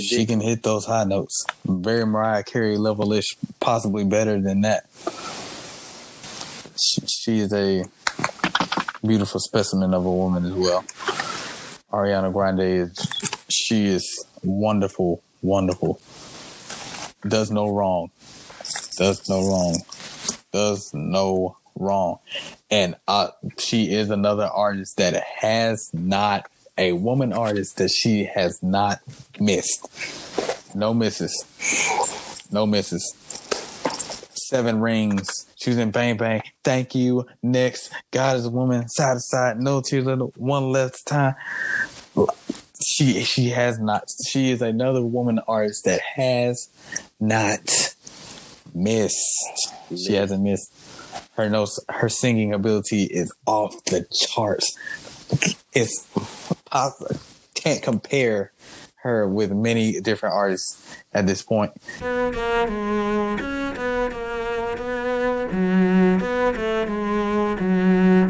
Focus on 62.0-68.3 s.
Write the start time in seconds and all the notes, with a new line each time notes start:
62.01 B3
62.33 A#3
62.68 G#3
63.40 C#4
63.76 B3
64.11 A#3
64.77 B3
65.51 F#3
66.20 B3
66.56 A3
66.87 G#3
67.59 F#3